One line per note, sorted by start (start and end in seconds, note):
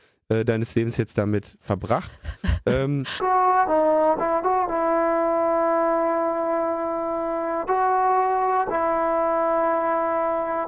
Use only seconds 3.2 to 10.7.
3.20 3.67 F#4
3.67 4.17 D#4
4.18 4.43 E4
4.43 4.68 F#4
4.68 7.67 E4
7.67 8.67 F#4
8.69 10.68 E4